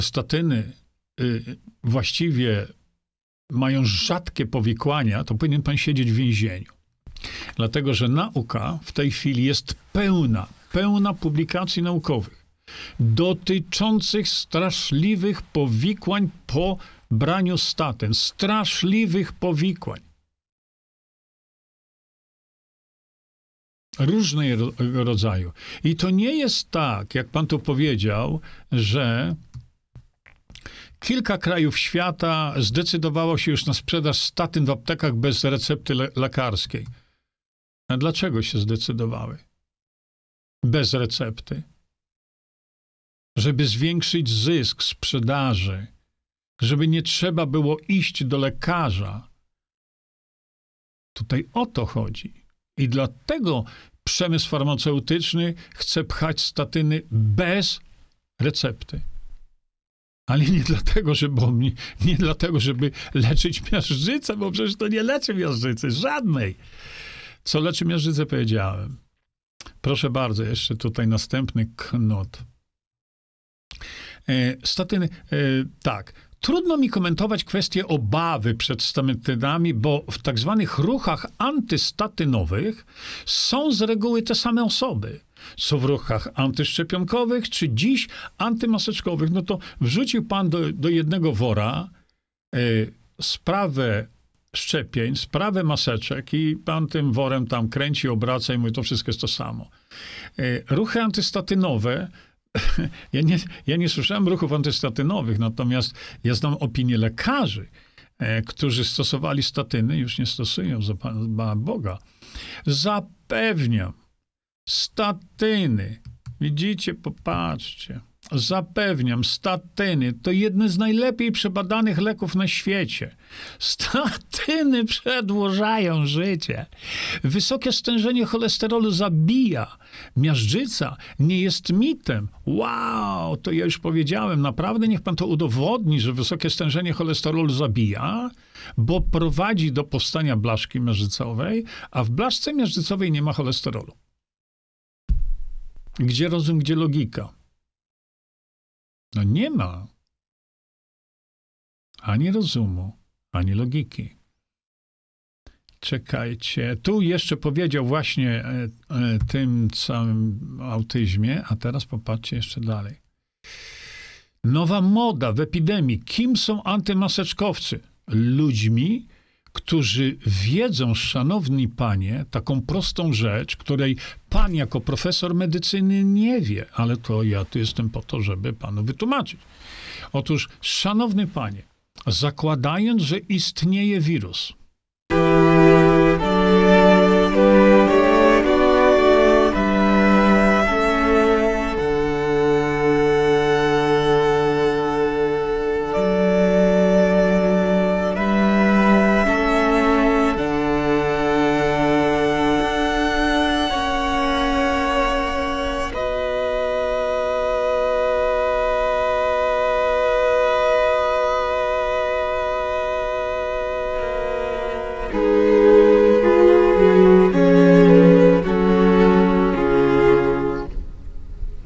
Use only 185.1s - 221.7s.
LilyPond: <<
  \new Staff \with { instrumentName = "violin" } { \time 4/4 \tempo 4 = 54 b'4 d''4 b'8 cis''8 d''4 | e''2 fis''2~ | fis''4.~ fis''16 d''2 e''16~ | e''4.~ e''16 fis''2~ fis''16~ |
fis''2~ fis''8. dis''4~ dis''16~ | dis''1~ | dis''2. b'4~ | b'4 cis''8 b'8 a'4 gis'4 | }
  \new Staff \with { instrumentName = "violin" } { \time 4/4 g'4 a'4 g'4 fis'4 | b'4 a'2.~ | a'2.~ a'8. b'16~ | b'8. a'2.~ a'16~ |
a'8. cis''2 b'4~ b'16~ | b'1~ | b'2. dis'4 | gis'4 cis'4 fis'4 f'4 | }
  \new Staff \with { instrumentName = "viola" } { \time 4/4 e'4 d'2.~ | d'4 cis'4 d'2~ | d'1~ | d'8. cis'4 d'2~ d'16~ |
d'8. cis'2 fis'4~ fis'16~ | fis'1~ | fis'2. gis'4 | f'8 fis'8 gis'4 cis'2 | }
  \new Staff \with { instrumentName = "cello" } { \time 4/4 e4 fis4 g8 a8 b8 a8 | g4 a4 d2~ | d4.~ d16 fis2 g16~ | g8. a4 d2 d'16~ |
d'8. ais2 b4~ b16~ | b1~ | b2 ais4 gis4~ | gis8 fis8 f4 fis4 cis4 | }
>>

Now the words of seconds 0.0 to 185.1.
statyny yy, właściwie mają rzadkie powikłania, to powinien pan siedzieć w więzieniu. Dlatego, że nauka w tej chwili jest pełna, pełna publikacji naukowych dotyczących straszliwych powikłań po braniu statyn. Straszliwych powikłań. Różnego rodzaju. I to nie jest tak, jak pan tu powiedział, że Kilka krajów świata zdecydowało się już na sprzedaż statyn w aptekach bez recepty le lekarskiej. A dlaczego się zdecydowały? Bez recepty. Żeby zwiększyć zysk sprzedaży, żeby nie trzeba było iść do lekarza. Tutaj o to chodzi. I dlatego przemysł farmaceutyczny chce pchać statyny bez recepty. Ale nie dlatego, żeby, nie, nie dlatego, żeby leczyć miażdżycę, bo przecież to nie leczy miażdżycy, żadnej. Co leczy miażdżycę, powiedziałem. Proszę bardzo, jeszcze tutaj następny knot. E, statyny, e, tak. Trudno mi komentować kwestię obawy przed statynami, bo w tak zwanych ruchach antystatynowych są z reguły te same osoby co w ruchach antyszczepionkowych, czy dziś antymaseczkowych, no to wrzucił pan do, do jednego wora y, sprawę szczepień, sprawę maseczek i pan tym worem tam kręci, obraca i mówi, to wszystko jest to samo. Y, ruchy antystatynowe, ja nie, ja nie słyszałem ruchów antystatynowych, natomiast ja znam opinię lekarzy, y, którzy stosowali statyny, już nie stosują, za Pana Boga. Zapewniam, Statyny. Widzicie, popatrzcie. Zapewniam, statyny to jedne z najlepiej przebadanych leków na świecie. Statyny przedłużają życie. Wysokie stężenie cholesterolu zabija. Miażdżyca nie jest mitem. Wow, to ja już powiedziałem. Naprawdę niech pan to udowodni, że wysokie stężenie cholesterolu zabija, bo prowadzi do powstania blaszki miażdżycowej, a w blaszce miażdżycowej nie ma cholesterolu. Gdzie rozum, gdzie logika? No nie ma. ani rozumu, ani logiki. Czekajcie, tu jeszcze powiedział właśnie e, e, tym całym autyzmie, a teraz popatrzcie jeszcze dalej. Nowa moda w epidemii. Kim są antymaseczkowcy? Ludźmi, którzy wiedzą, szanowni panie, taką prostą rzecz, której pan jako profesor medycyny nie wie, ale to ja tu jestem po to, żeby panu wytłumaczyć. Otóż, szanowny panie, zakładając, że istnieje wirus,